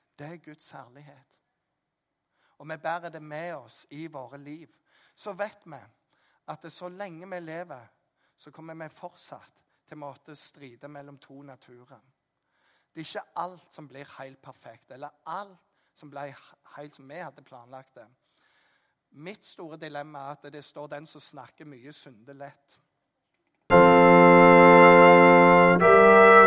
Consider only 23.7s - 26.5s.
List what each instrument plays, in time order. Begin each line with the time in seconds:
23.70 tuba F3, trombone C4, horn A4, trumpet F5
25.79 tuba G3, trombone G4, horn A#4, trumpet E5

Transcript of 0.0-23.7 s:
Det er Guds herlighet. Og vi bærer det med oss i våre liv. Så vet vi at så lenge vi lever, så kommer vi fortsatt til å stride mellom to naturer. Det er ikke alt som blir helt perfekt, eller alt som ble helt som vi hadde planlagt det. Mitt store dilemma er at det står 'den som snakker mye, synder lett'.